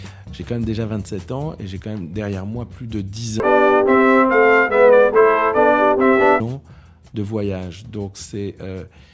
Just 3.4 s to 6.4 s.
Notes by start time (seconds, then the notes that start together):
3.40 B3 D4 G4 D5
3.85 C4 E5
4.29 A3 A4 F5
4.68 G#3 B3 B4 E5
4.90 D5
5.11 A3 E4 A4 C5
5.53 B3 D4 D5
5.77 G4
5.96 C4 E5
6.18 B3 D4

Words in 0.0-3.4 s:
j'ai quand même déjà 27 ans et j'ai quand même derrière moi plus de 10